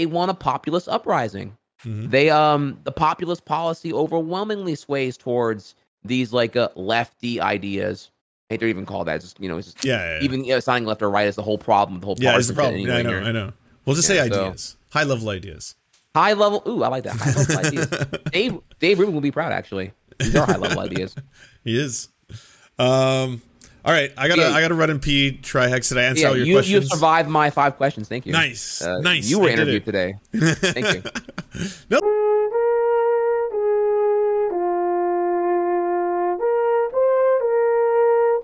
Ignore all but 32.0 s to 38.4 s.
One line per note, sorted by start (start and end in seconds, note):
32.01 32.51 G#4
32.51 33.51 A#4
33.51 34.50 G#4
34.50 36.39 F4
36.39 36.89 A#4
36.92 37.40 C5
37.40 38.41 A#4